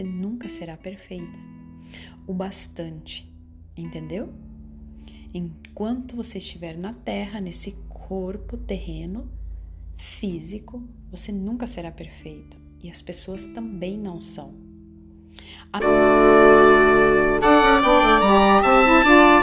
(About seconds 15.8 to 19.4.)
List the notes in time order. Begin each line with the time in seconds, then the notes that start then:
15.80 D3 A3 F#4 D5
17.39 D4 A4 D5 F#5
17.62 C#4
17.82 B3 D4 G5
18.02 A3
18.20 G3 G4 A#5
18.62 C4 E5 A5
18.83 E4
19.03 D4 F4 D5